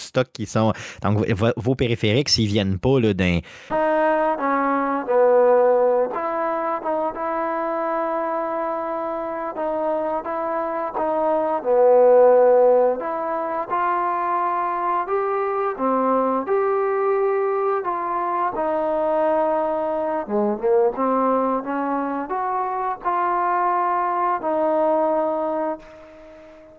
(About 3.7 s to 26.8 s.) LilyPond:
\new Staff \with { instrumentName = "trombone" } { \time 4/4 \tempo 4 = 87 dis'4 cis'4 b4. e'8~ | e'8 dis'8 e'2.~ | e'8 dis'4 e'4 dis'4 b8~ | b4. e'4 f'4.~ |
f'8 g'4 c'4 g'4.~ | g'8 f'4 dis'2~ dis'8 | gis8 ais8 c'4 cis'4 fis'4 | f'2 dis'2 | }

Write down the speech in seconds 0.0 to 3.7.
stock qui sont. Donc, vos périphériques, s'ils viennent pas d'un